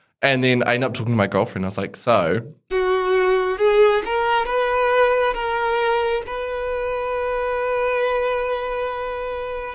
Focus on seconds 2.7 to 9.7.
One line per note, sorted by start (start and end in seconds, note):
2.70 3.58 F#4
3.58 4.02 G#4
4.05 4.45 A#4
4.45 5.34 B4
5.34 6.22 A#4
6.26 9.75 B4